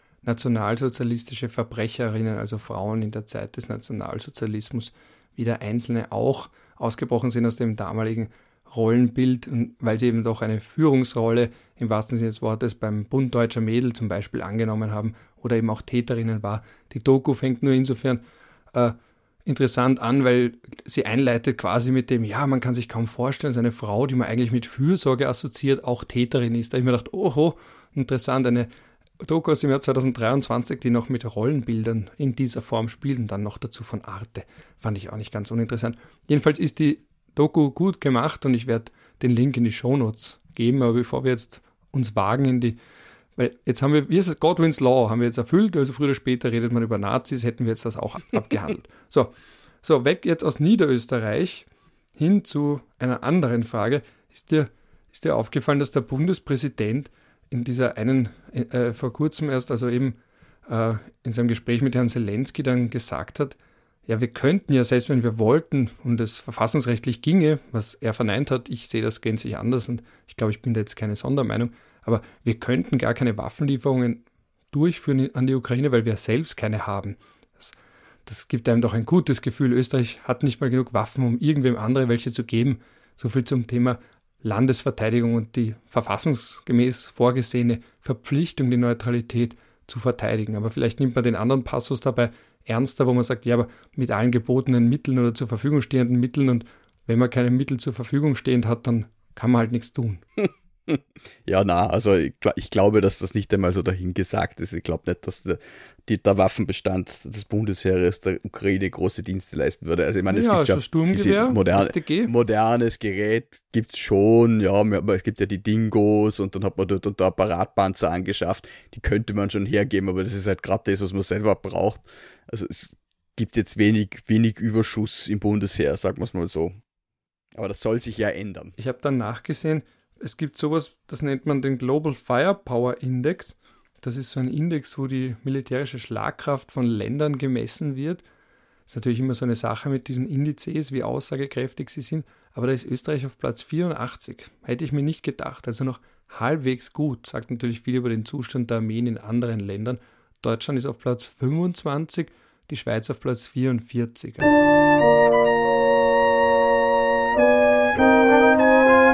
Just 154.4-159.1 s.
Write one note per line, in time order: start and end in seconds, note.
154.40 155.00 D4
154.40 157.97 F4
154.40 155.59 D5
154.40 154.99 A5
154.99 157.35 A#3
154.99 155.29 A#5
155.31 155.45 B5
155.45 157.38 A#5
155.61 157.33 C#5
157.33 157.95 B3
157.33 157.92 D5
157.33 157.97 G#5
157.97 159.14 C4
157.97 158.27 D#4
157.97 158.55 A#4
157.97 158.57 G5
158.27 158.40 D4
158.40 158.85 D#4
158.55 159.14 C5
158.55 159.14 G#5
158.86 159.14 F4